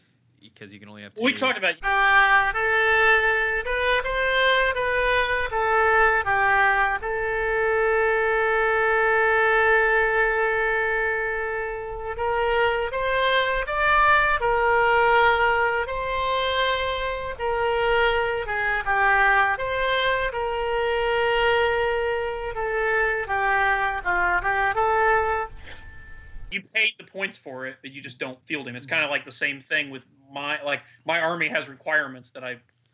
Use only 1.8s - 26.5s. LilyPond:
\new Staff \with { instrumentName = "oboe" } { \time 4/4 \tempo 4 = 81 g'4 a'4. b'8 c''4 | b'4 a'4 g'4 a'4~ | a'1~ | a'2 ais'4 c''4 |
d''4 ais'2 c''4~ | c''4 ais'4. gis'8 g'4 | c''4 ais'2. | a'4 g'4 f'8 g'8 a'4 | }